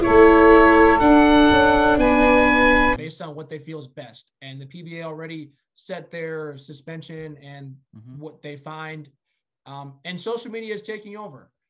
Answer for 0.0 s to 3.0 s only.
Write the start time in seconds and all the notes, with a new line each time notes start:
0.00 E4 A4 C#5
0.07 A3
0.99 D4 F#5
1.50 C#4
1.97 B3 B4 G#5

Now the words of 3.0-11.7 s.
based on what they feel is best. And the PBA already set their suspension and mm-hmm. what they find. Um, and social media is taking over.